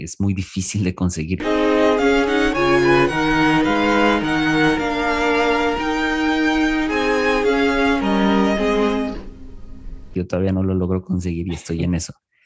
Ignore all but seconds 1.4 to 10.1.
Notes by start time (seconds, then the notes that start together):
1.40 C4 D#4 G#4 D#5
1.98 C#4 F5
2.27 D#4 F#5
2.52 C#3 F4 C#5 G#5
2.83 B4
3.07 D#3 D#4 A#4 F#5
3.63 G#3 B4 F5
4.19 D#3 A#4 F#5
4.78 A#3 D4 F5
5.77 D#4 G5
6.86 C4 G#4 G#5
7.43 C#4 F5
7.99 G3 A#4 D#5
8.56 G#3 C4 G#4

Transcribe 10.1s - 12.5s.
Yo todavía no lo logro conseguir y estoy en eso.